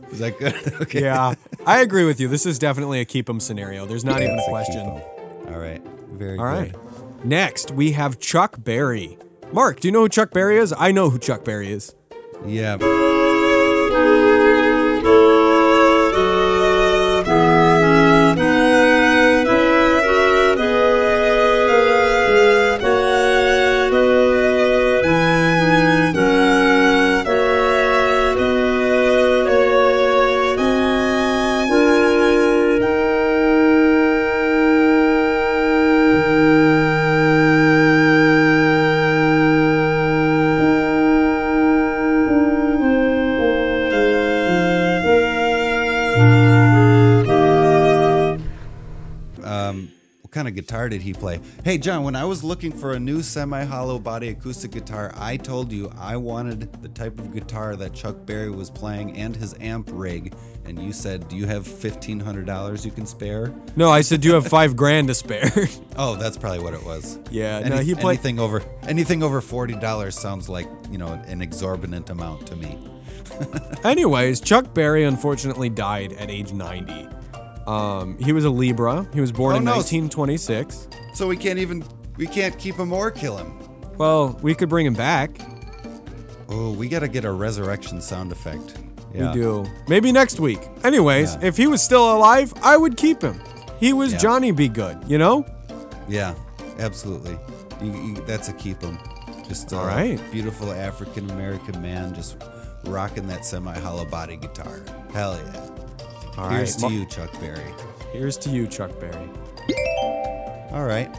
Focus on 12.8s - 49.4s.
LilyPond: <<
  \new Staff \with { instrumentName = "violin" } { \time 4/4 \tempo 4 = 54 cis''4 gis'4 cis''4 dis''4 | e''4 fis''4 e''4 dis''4 | f''4 fis''4 dis''4 gis''4 | fis''4 e''4 dis''4 cis''4 |
gis''2 g''2~ | g''1~ | g''1 | f''2. dis''4 | }
  \new Staff \with { instrumentName = "clarinet" } { \time 4/4 gis'2 a'2 | gis'4 b'4. ais'8 b'4~ | b'4 cis''4 b'2 | ais'4 cis''4 b'4 cis''4 |
dis''4 ais'2.~ | ais'1~ | ais'2. c''4~ | c''4 ais'4. gis'8 g'4 | }
  \new Staff \with { instrumentName = "clarinet" } { \time 4/4 e'4 dis'4 e'4 fis'4 | b8 cis'8 dis'4 e'8 fis'8 gis'4~ | gis'4 fis'2 e'8 dis'8 | cis'4 fis'2.~ |
fis'4 f'4 dis'2~ | dis'1~ | dis'1~ | dis'2 d'4 ais4 | }
  \new Staff \with { instrumentName = "tuba" } { \time 4/4 cis'4 b4 a4 fis4 | e4 b4 cis'4 b4 | ais8 gis8 ais4 b4 e4 | fis4 ais4 b4 ais4 |
c'4 d'4 dis'2~ | dis'4 dis2.~ | dis4 dis'4. d'8 c'8 ais8 | gis8 f8 ais4 ais,4 dis4 | }
>>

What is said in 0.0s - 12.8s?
Is that good? okay. Yeah, I agree with you. This is definitely a keep 'em scenario. There's not even a question. 'em. All right. Very good. All right. Next, we have Chuck Berry. Mark, do you know who Chuck Berry is? I know who Chuck Berry is. Yeah.